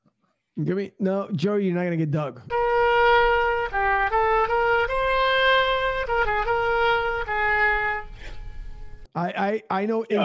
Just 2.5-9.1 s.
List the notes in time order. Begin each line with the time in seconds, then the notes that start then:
2.50 A#4
3.72 G4
4.10 A4
4.48 A#4
4.88 C5
6.07 A#4
6.25 G#4
6.45 A#4
7.27 G#4